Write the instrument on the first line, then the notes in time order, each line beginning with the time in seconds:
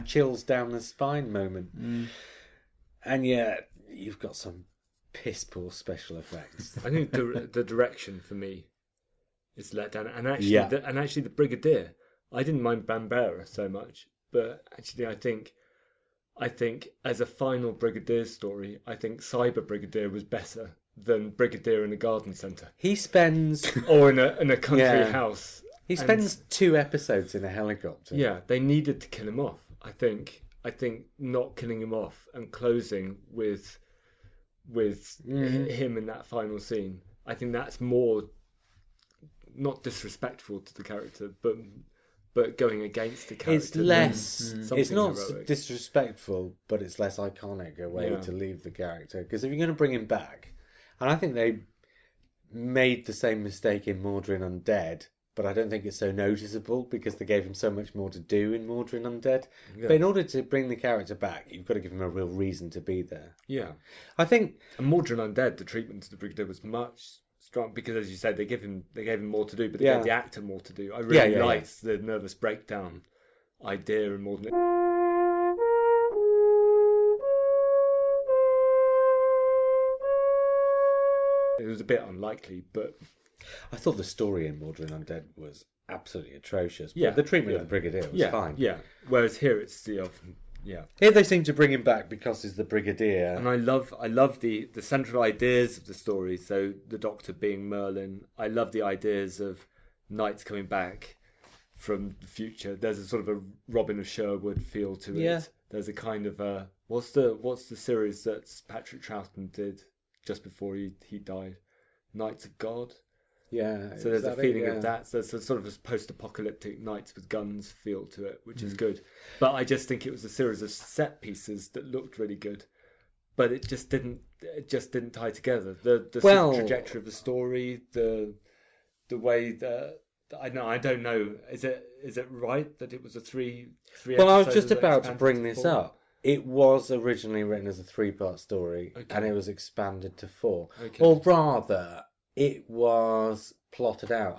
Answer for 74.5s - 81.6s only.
horn
74.50 F4
75.57 A#4
76.11 G#4
77.19 C#5
78.26 C5
80.01 C#5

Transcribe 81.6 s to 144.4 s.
It was a bit unlikely, but I thought the story in Mawdryn Undead was absolutely atrocious. But Yeah, the treatment of the Brigadier was fine. yeah. Whereas here it's the often yeah. Here they seem to bring him back because he's the Brigadier. And I love I love the the central ideas of the story. So the Doctor being Merlin. I love the ideas of knights coming back from the future. There's a sort of a Robin of Sherwood feel to it. Yeah. There's a kind of a what's the what's the series that Patrick Troughton did just before he he died? Knights of God. yeah. So there's a it? feeling Yeah. of that. So there's a sort of a post-apocalyptic knights with guns feel to it, which is Mm. good. But I just think it was a series of set pieces that looked really good, but it just didn't. It just didn't tie together. The the Well- trajectory of the story, the the way that. I know. I don't know. Is it is it right that it was a three three? Well, I was just about to bring this four? up. It was originally written as a three-part story, Okay. and it was expanded to four. Okay. Or rather, it was plotted out.